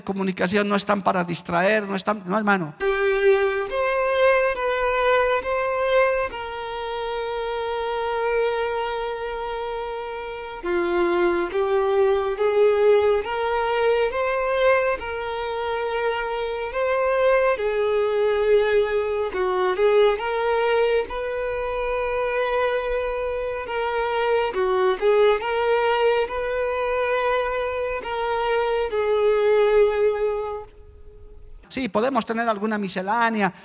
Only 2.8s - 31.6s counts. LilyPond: \new Staff \with { instrumentName = "violin" } { \time 4/4 \tempo 4 = 69 g'4 c''4 b'4 c''4 | ais'1~ | ais'4 f'4 g'4 gis'4 | ais'4 c''4 ais'2 |
c''4 gis'2 fis'8 gis'8 | ais'4 b'2. | ais'4 fis'8 gis'8 ais'4 b'4~ | b'4 ais'4 gis'2 | }